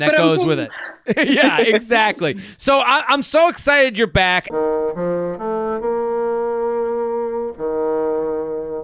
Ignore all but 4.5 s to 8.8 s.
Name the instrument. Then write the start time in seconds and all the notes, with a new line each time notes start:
bassoon
4.50 D#3
4.94 F3
5.38 A3
5.80 A#3
7.57 D#3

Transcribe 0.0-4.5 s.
That But I'm- goes with it. yeah, exactly. So I, I'm so excited you're back.